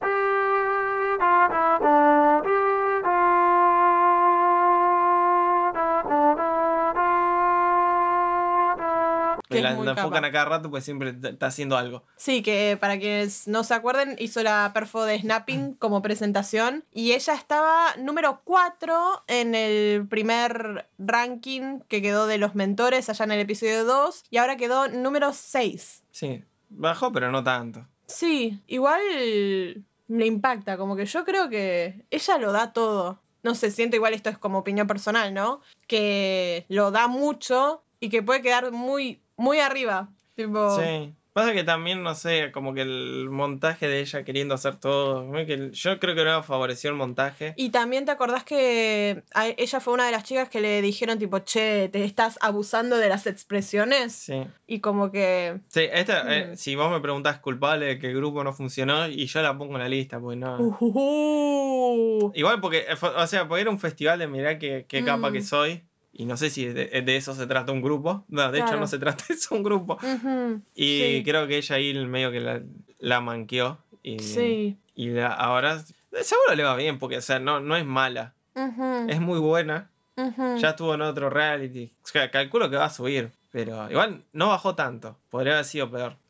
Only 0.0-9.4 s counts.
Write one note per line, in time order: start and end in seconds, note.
0.02 1.20 G4
1.20 1.50 F4
1.50 1.80 E4
1.83 2.43 D4
2.44 3.04 G4
3.04 5.74 F4
5.74 6.04 E4
6.08 6.36 D4
6.36 6.95 E4
6.95 8.77 F4
8.77 9.38 E4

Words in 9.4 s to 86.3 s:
Que la, enfocan a cada rato, pues siempre está haciendo algo. Sí, que para quienes no se acuerden, hizo la perfo de Snapping como presentación. Y ella estaba número 4 en el primer ranking que quedó de los mentores allá en el episodio 2. Y ahora quedó número 6. Sí, bajó, pero no tanto. Sí, igual le impacta, como que yo creo que ella lo da todo. No sé, siento igual esto es como opinión personal, ¿no? Que lo da mucho y que puede quedar muy, muy arriba. Tipo, sí. Pasa que también, no sé, como que el montaje de ella queriendo hacer todo. Yo creo que no favoreció el montaje. Y también te acordás que ella fue una de las chicas que le dijeron, tipo, che, te estás abusando de las expresiones. Sí. Y como que. Sí, esta, eh, mm. si vos me preguntás culpable de que el grupo no funcionó, y yo la pongo en la lista, pues no. Uh Igual porque, eh, o sea, porque era un festival de mirá qué, qué capa que mm. soy. Y no sé si de, eso se trata un grupo. No, de hecho no se trata de eso un grupo. Y creo que ella ahí medio que la, la manqueó. Y, sí. Y ahora seguro le va bien porque, o sea, no, no es mala. Es muy buena. Ya estuvo en otro reality. O sea, calculo que va a subir. Pero igual no bajó tanto. Podría haber sido peor.